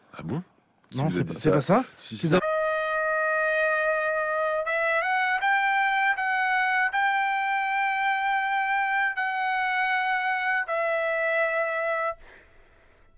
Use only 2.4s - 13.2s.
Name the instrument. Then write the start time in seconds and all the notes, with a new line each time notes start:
trumpet
2.40 D#5
4.65 E5
5.02 F#5
5.41 G5
6.16 F#5
6.92 G5
9.16 F#5
10.67 E5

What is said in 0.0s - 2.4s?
Ah bon? Non, c'est pas ça? Si, si, Vous non.